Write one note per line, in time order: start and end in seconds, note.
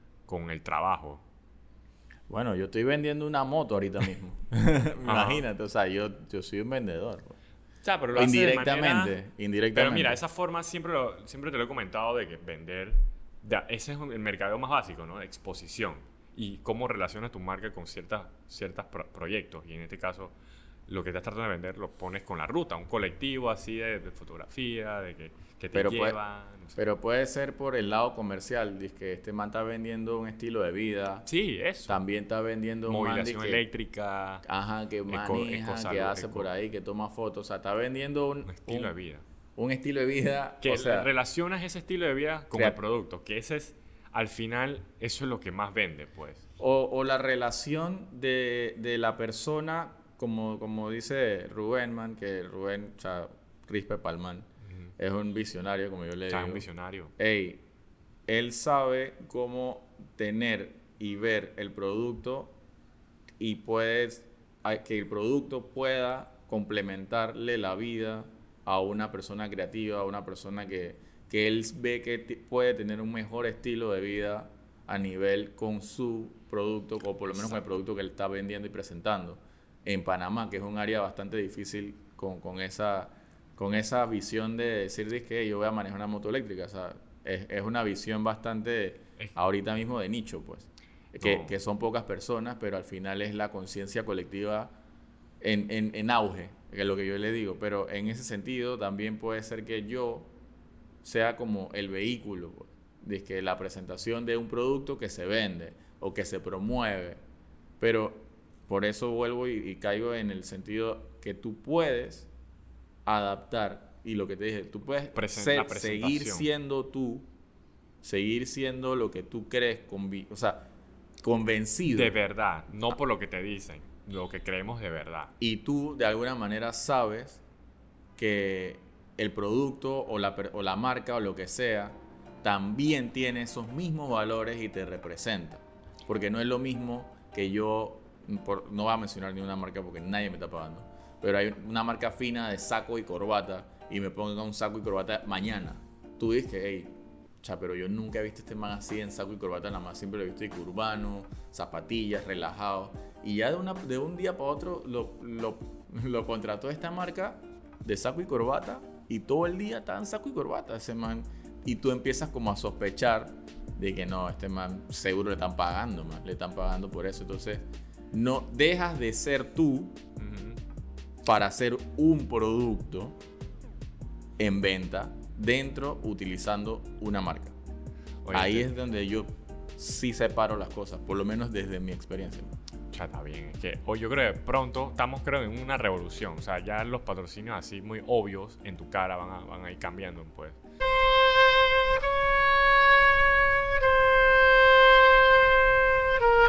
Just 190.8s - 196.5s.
190.80 192.00 C5
192.02 193.81 C#5
193.81 196.20 C5
196.20 196.49 A#4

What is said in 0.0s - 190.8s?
con el trabajo. Bueno, yo estoy vendiendo una moto ahorita mismo. Imagínate, o sea, yo, yo soy un vendedor. pues. Pero lo hace de Indirectamente, manera- indirectamente. Pero mira, esa forma siempre, lo- siempre te lo he comentado de que vender, de- ese es el mercadeo más básico, ¿no? Exposición. Y cómo relacionas tu marca con ciertas ciertos proyectos. Y en este caso, lo que estás tratando de vender lo pones con la ruta, un colectivo así de, de fotografía, de que, que te Pero puede- lleva. no sé. Pero puede ser por el lado comercial, dice que este man está vendiendo un estilo de vida, sí, eso. también está vendiendo un man que, eléctrica, ajá, que maneja, ecosalud, que hace eco- por ahí, que toma fotos, o sea, está vendiendo un, un estilo un- de vida. un estilo de vida, Que o sea, relacionas ese estilo de vida con el producto, que ese es, al final, eso es lo que más vende, pues. o, o la relación de, de la persona, como, como dice Rubén, man, que Rubén, o sea, Rispe Palman, es un visionario, como yo le O sea, digo. un visionario. Ey, él sabe cómo tener y ver el producto y puedes que el producto pueda complementarle la vida a una persona creativa, a una persona que, que él ve que puede tener un mejor estilo de vida a nivel con su producto o por lo menos con el producto que él está vendiendo y presentando en Panamá, que es un área bastante difícil con, con esa, con esa visión de decir que yo voy a manejar una moto eléctrica. O sea, es, es una visión bastante ahorita mismo de nicho, pues. Que, que, son pocas personas, pero al final es la conciencia colectiva en, en, en, auge, que es lo que yo le digo. Pero en ese sentido también puede ser que yo sea como el vehículo, pues, de que la presentación de un producto que se vende o que se promueve. Pero por eso vuelvo y, caigo en el sentido que tú puedes adaptar y lo que te dije, tú puedes seguir siendo tú, seguir siendo lo que tú crees, o sea, convencido. De verdad, no por lo que te dicen, lo que creemos de verdad. Y tú de alguna manera sabes que el producto o la, o la marca o lo que sea también tiene esos mismos valores y te representa. Porque no es lo mismo que yo no va a mencionar ni una marca porque nadie me está pagando, pero hay una marca fina de saco y corbata y me pongo un saco y corbata mañana. Tú dices, hey, cha, pero yo nunca he visto este man así en saco y corbata, nada más siempre lo he visto urbano, zapatillas, relajado. Y ya de, una, de un día para otro lo, lo, lo contrató esta marca de saco y corbata y todo el día está en saco y corbata ese man. Y tú empiezas como a sospechar de que no, este man seguro le están pagando, man, le están pagando por eso. Entonces, no dejas de ser tú para hacer un producto en venta dentro utilizando una marca. Ahí es donde yo sí separo las cosas, por lo menos desde mi experiencia. Ya está bien, es que hoy yo creo que pronto estamos creo en una revolución, o sea, ya los patrocinios así muy obvios en tu cara van a, van a ir cambiando, pues.